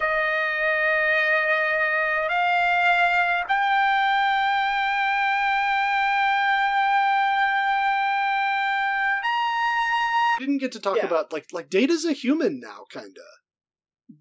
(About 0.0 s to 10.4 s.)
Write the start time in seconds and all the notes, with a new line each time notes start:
0.00 D#5
2.28 F5
3.48 G5
9.23 A#5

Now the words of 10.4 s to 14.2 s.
didn't get to talk Yeah. about like like Data's a human now, kind of.